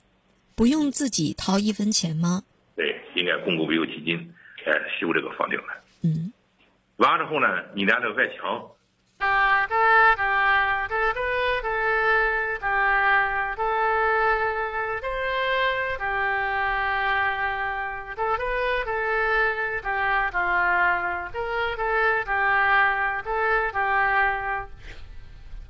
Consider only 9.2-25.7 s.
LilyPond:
\new Staff \with { instrumentName = "oboe" } { \time 4/4 \tempo 4 = 124 g'4 a'4 g'4. a'8 | b'4 a'2 g'4~ | g'4 a'2. | c''2 g'2~ |
g'2~ g'8 a'8 b'4 | a'2 g'4 f'4~ | f'4 ais'4 a'4 g'4~ | g'4 a'4 g'2 | }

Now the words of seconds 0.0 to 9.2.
不用自己掏一分钱吗？对，应该公共维修基金来修这个房顶的。嗯，完了之后呢，你家这个外墙，